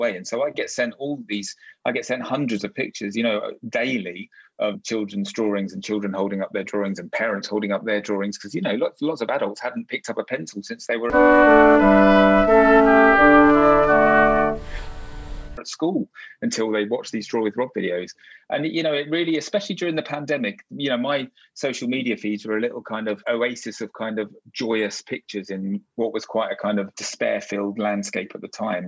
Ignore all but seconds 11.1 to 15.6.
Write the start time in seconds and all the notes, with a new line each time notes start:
11.10 B3 D4 F#4 D5
11.44 A3
11.78 G3 B4 E5
12.45 A3 C#4 A4
12.85 G4
13.16 D3 D4 D5
13.53 E4
13.87 A3 F#4